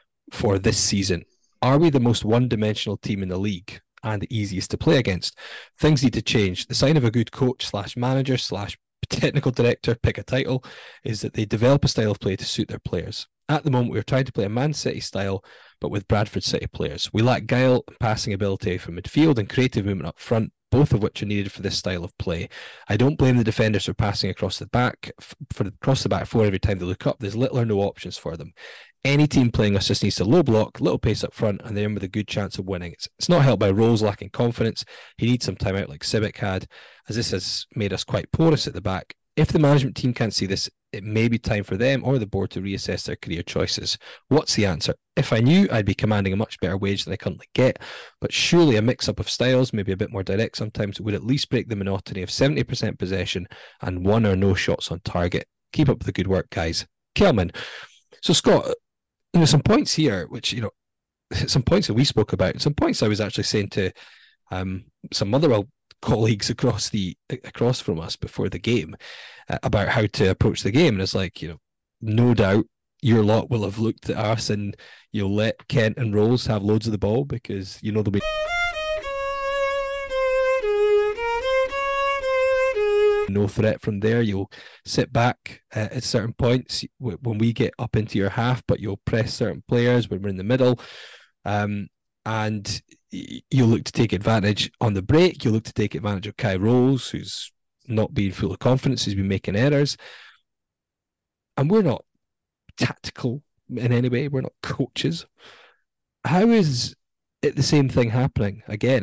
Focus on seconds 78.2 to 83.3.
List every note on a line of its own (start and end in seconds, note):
78.20 78.47 D#5
78.47 78.73 F5
78.73 78.99 D#5
79.02 80.09 C#5
80.09 80.61 C5
80.61 81.15 G#4
81.15 81.41 A#4
81.41 81.68 C5
81.70 82.21 C#5
82.21 82.73 C5
82.73 83.27 G#4